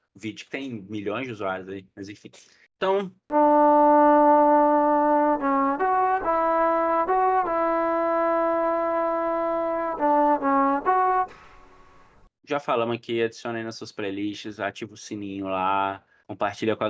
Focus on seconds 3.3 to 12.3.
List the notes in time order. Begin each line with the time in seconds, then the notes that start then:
3.30 D4
5.39 C#4
5.79 F#4
6.24 E4
7.07 F#4
7.45 E4
9.98 D4
10.40 C#4
10.85 F#4